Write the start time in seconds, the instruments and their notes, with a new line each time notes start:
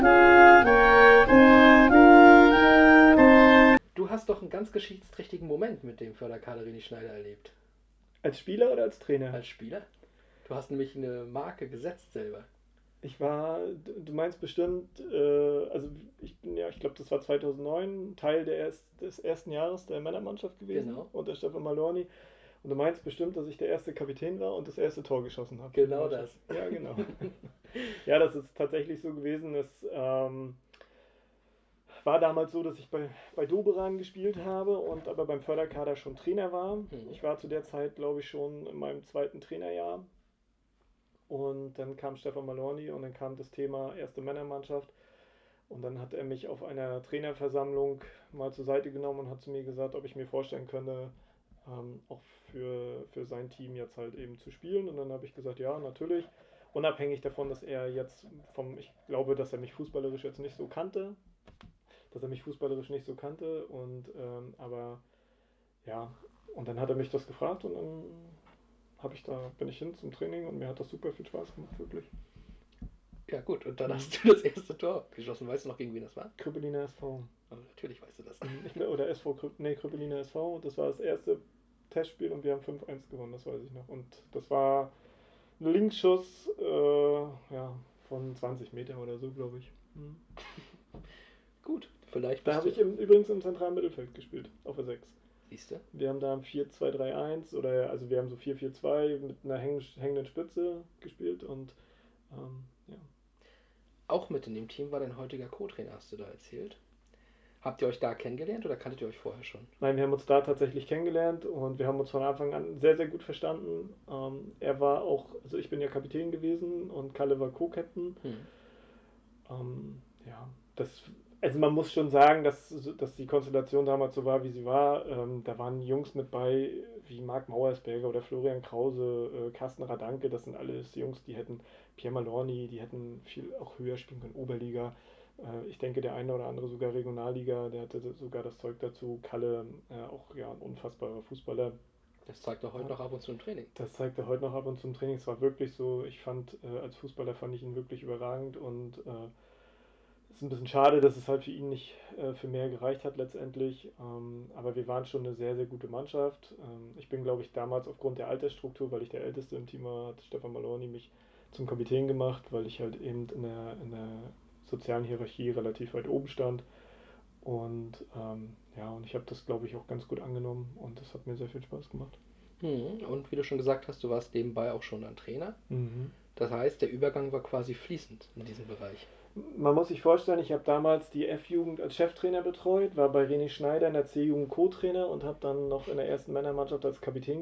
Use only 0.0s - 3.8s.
0.00 tuba C#4, horn F4, oboe G#4, clarinet F5
0.61 tuba A#3, horn A#4, oboe C#5, clarinet G5
1.27 tuba C4, horn D#4, oboe C5, clarinet G#5
1.89 tuba D4, horn F4, oboe A#4, clarinet F5
2.51 horn D#4, tuba D#4, clarinet G5
3.16 tuba C4, oboe C5, clarinet A5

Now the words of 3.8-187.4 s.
du hast doch einen ganz geschichtsträchtigen Moment mit dem Förderkader René Schneider erlebt. Als Spieler oder als Trainer? Als Spieler. Du hast nämlich eine Marke gesetzt selber. Ich war, du meinst bestimmt, äh, also ich bin ja, ich glaube, das war 2009, Teil der erst, des ersten Jahres der Männermannschaft gewesen Genau. unter Stefan Malorni. Und du meinst bestimmt, dass ich der erste Kapitän war und das erste Tor geschossen habe. Genau das. Ja, genau. ja, das ist tatsächlich so gewesen. Es ähm, war damals so, dass ich bei, bei Doberan gespielt habe und aber beim Förderkader schon Trainer war. Mhm. Ich war zu der Zeit, glaube ich, schon in meinem zweiten Trainerjahr. Und dann kam Stefan Malorni und dann kam das Thema erste Männermannschaft. Und dann hat er mich auf einer Trainerversammlung mal zur Seite genommen und hat zu mir gesagt, ob ich mir vorstellen könnte, ähm, auch für, für sein Team jetzt halt eben zu spielen. Und dann habe ich gesagt, ja, natürlich. Unabhängig davon, dass er jetzt vom, ich glaube, dass er mich fußballerisch jetzt nicht so kannte, dass er mich fußballerisch nicht so kannte. Und ähm, aber ja, und dann hat er mich das gefragt und dann habe ich da, bin ich hin zum Training und mir hat das super viel Spaß gemacht, wirklich. Ja gut, und dann Mhm. hast du das erste Tor geschossen. Weißt du noch, gegen wen das war? Krippeliner SV. Aber natürlich weißt du das. Glaub, oder SV, nee, Krippeliner SV. Das war das erste Testspiel und wir haben 5-1 gewonnen, das weiß ich noch. Und das war ein Linksschuss äh, ja, von 20 Meter oder so, glaube ich. Mhm. Gut, vielleicht Da habe ich im, übrigens im zentralen Mittelfeld gespielt, auf der 6. Siehst du? Wir haben da 4-2-3-1 oder also wir haben so 4-4-2 mit einer häng- hängenden Spitze gespielt und ähm, ja. Auch mit in dem Team war dein heutiger Co-Trainer, hast du da erzählt. Habt ihr euch da kennengelernt oder kanntet ihr euch vorher schon? Nein, wir haben uns da tatsächlich kennengelernt und wir haben uns von Anfang an sehr, sehr gut verstanden. Ähm, er war auch, also ich bin ja Kapitän gewesen und Kalle war Co-Captain. Hm. Ähm, ja, das, also man muss schon sagen, dass, dass die Konstellation damals so war, wie sie war. Ähm, da waren Jungs mit bei, wie Marc Mauersberger oder Florian Krause, äh, Carsten Radanke, das sind alles Jungs, die hätten Pierre Malorni, die hätten viel auch höher spielen können, Oberliga. Äh, ich denke, der eine oder andere sogar Regionalliga, der hatte sogar das Zeug dazu. Kalle, äh, auch ja, ein unfassbarer Fußballer. Das zeigt er heute noch ab und zu im Training. Das zeigt er heute noch ab und zu im Training. Es war wirklich so, ich fand, äh, als Fußballer fand ich ihn wirklich überragend und äh, ist ein bisschen schade, dass es halt für ihn nicht äh, für mehr gereicht hat letztendlich. Ähm, aber wir waren schon eine sehr, sehr gute Mannschaft. Ähm, ich bin, glaube ich, damals aufgrund der Altersstruktur, weil ich der Älteste im Team war, hat Stefan Malorni mich zum Kapitän gemacht, weil ich halt eben in der, in der sozialen Hierarchie relativ weit oben stand. Und ähm, ja, und ich habe das, glaube ich, auch ganz gut angenommen und das hat mir sehr viel Spaß gemacht. Hm. Und wie du schon gesagt hast, du warst nebenbei auch schon ein Trainer. Mhm. Das heißt, der Übergang war quasi fließend in diesem Bereich. Man muss sich vorstellen, ich habe damals die F-Jugend als Cheftrainer betreut, war bei René Schneider in der C-Jugend Co-Trainer und habe dann noch in der ersten Männermannschaft als Kapitän